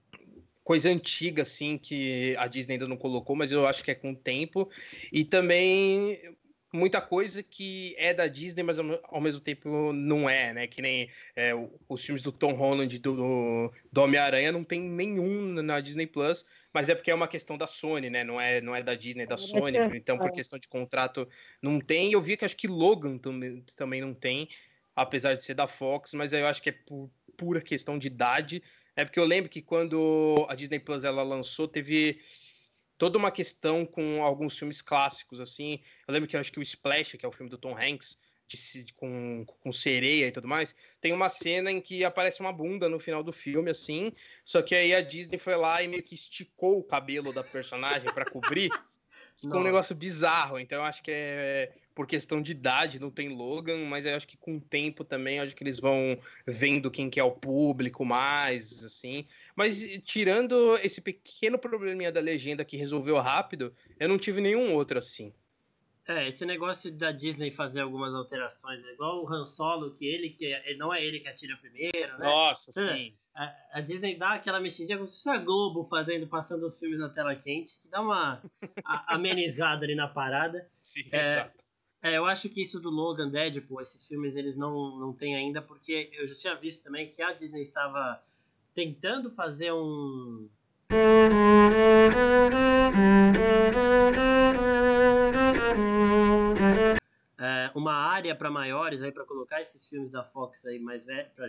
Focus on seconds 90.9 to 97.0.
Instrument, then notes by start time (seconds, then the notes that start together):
cello
90.90 A3
91.31 G#3
91.71 A3
92.12 B3
92.52 C4
92.93 G3
93.36 A3
93.73 B3
94.15 C4
94.54 B3
95.34 C4
95.56 A#3
95.74 G#3
96.58 G3
96.75 A3